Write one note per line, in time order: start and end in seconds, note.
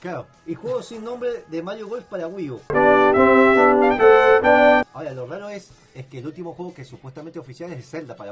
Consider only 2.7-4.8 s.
2.70 3.15 B3
2.70 3.16 D4
2.70 3.97 G4
2.70 3.13 D5
3.13 3.55 C4
3.13 3.76 E5
3.55 3.97 B3
3.55 3.97 D4
3.81 3.90 F5
3.90 3.99 G5
3.97 4.40 A3
3.97 4.41 A4
3.97 4.42 C5
3.97 4.41 F#5
4.41 4.83 B3
4.41 4.83 D4
4.41 4.83 D5
4.41 4.83 G5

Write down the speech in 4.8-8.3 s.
Ahora, lo raro es, es que el último juego que supuestamente oficial es Zelda para